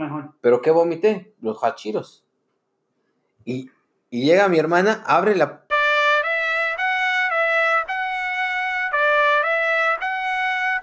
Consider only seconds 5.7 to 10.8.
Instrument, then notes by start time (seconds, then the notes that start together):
trumpet
5.70 D5
6.23 E5
6.77 F#5
7.30 E5
7.87 F#5
8.91 D5
9.43 E5
10.00 F#5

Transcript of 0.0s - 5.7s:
mejor. ¿Pero qué vomité? Los hachiros. Y, y llega mi hermana, abre, la,